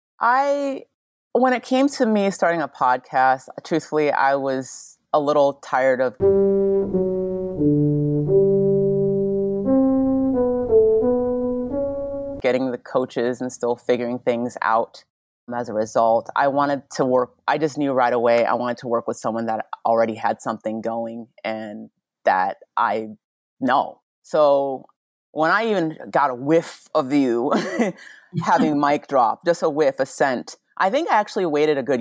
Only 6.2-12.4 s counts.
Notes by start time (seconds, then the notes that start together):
6.20 G3
6.91 F#3
7.57 D3
8.27 G3
9.65 C4
10.33 B3
10.68 A3
11.01 B3
11.70 C#4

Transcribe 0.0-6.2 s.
I, when it came to me starting a podcast, truthfully, I was a little tired of